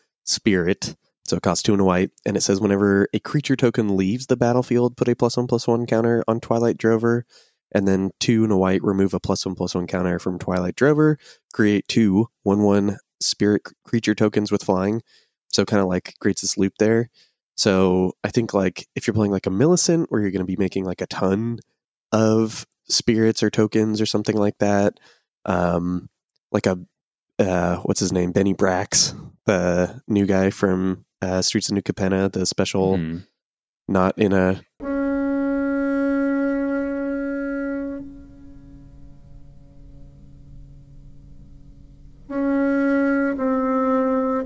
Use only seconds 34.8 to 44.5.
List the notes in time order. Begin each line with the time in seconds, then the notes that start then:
34.80 C#4
37.99 C#3
42.29 C#4
43.37 C4